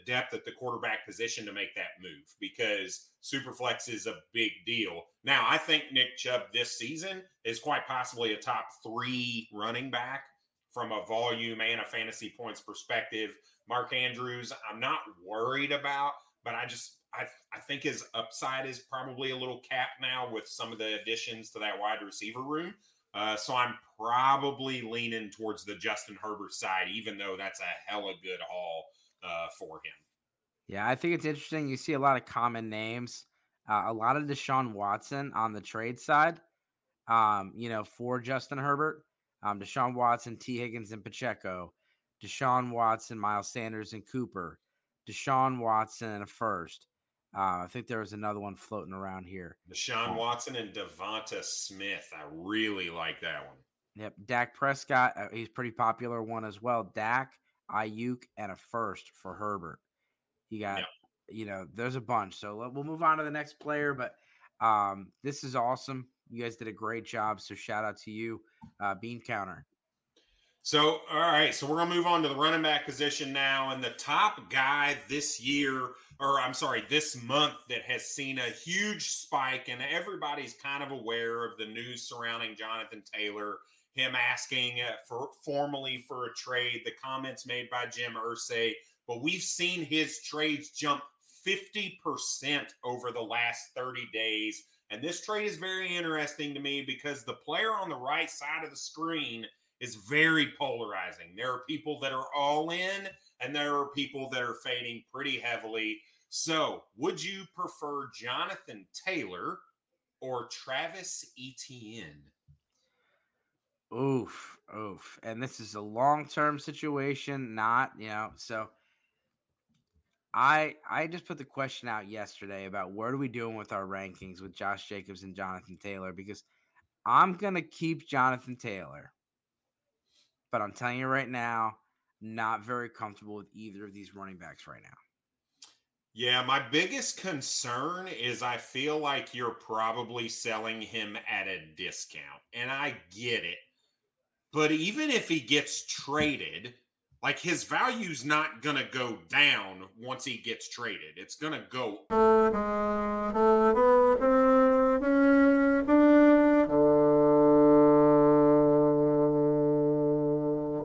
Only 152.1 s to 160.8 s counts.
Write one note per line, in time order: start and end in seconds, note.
152.10 152.51 A3
152.52 153.33 G#3
153.33 153.74 A3
153.74 154.15 B3
154.19 155.00 C4
155.00 155.83 C#4
155.86 156.67 D4
156.67 160.84 D3